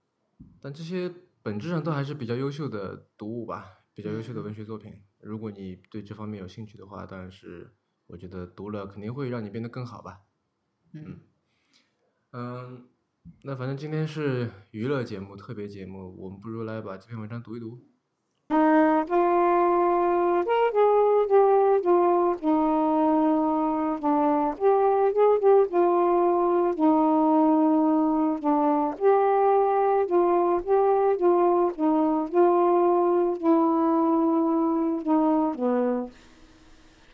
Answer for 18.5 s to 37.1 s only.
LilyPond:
\new Staff \with { instrumentName = "saxophone" } { \time 4/4 \tempo 4 = 109 dis'4 f'2~ f'8 ais'8 | gis'4 g'4 f'4 dis'4~ | dis'2 d'4 g'4 | gis'8 g'8 f'2 dis'4~ |
dis'2 d'4 g'4~ | g'4 f'4 g'4 f'4 | dis'4 f'2 e'4~ | e'2 dis'4 b4 | }